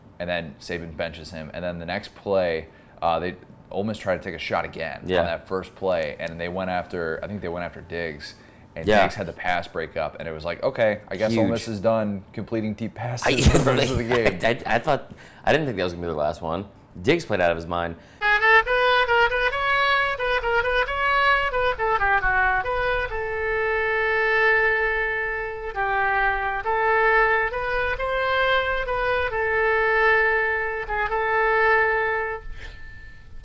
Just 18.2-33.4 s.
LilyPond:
\new Staff \with { instrumentName = "oboe" } { \time 4/4 \tempo 4 = 135 gis'8 a'8 b'4 ais'8 b'8 cis''4~ | cis''8 b'8 ais'8 b'8 cis''4. b'8 | a'8 g'8 fis'4 b'4 a'4~ | a'1~ |
a'4 g'2 a'4~ | a'4 b'4 c''2 | b'4 a'2.~ | a'8 gis'8 a'2. | }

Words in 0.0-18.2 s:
and then Saban benches him, and then the next play, uh, they Ole Miss tried to take a shot again Yeah. on that first play, and they went after I think they went after Diggs. And Yeah. Diggs had the pass break up, and it was like, okay, I guess Ole Huge. Miss is done completing deep passes I, for the rest of the game. I, I thought I didn't think that was gonna be the last one. Diggs played out of his mind.